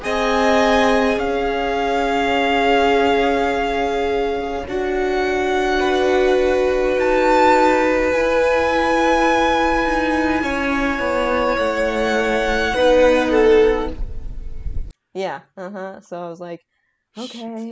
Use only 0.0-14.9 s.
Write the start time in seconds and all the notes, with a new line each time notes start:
0.00 C4 G#4 D#5 G#5
1.17 C#4 C#5 F5
4.68 D4 F#4 F#5
5.79 B4
6.96 D#4 A5
8.12 E4 G#5
9.85 D#4
10.42 C#4 C#5
10.99 B3
11.57 A3 F#5
12.74 B3 D#4 B4
13.30 A4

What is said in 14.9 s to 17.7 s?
yeah. Uh huh. So I was like, okay.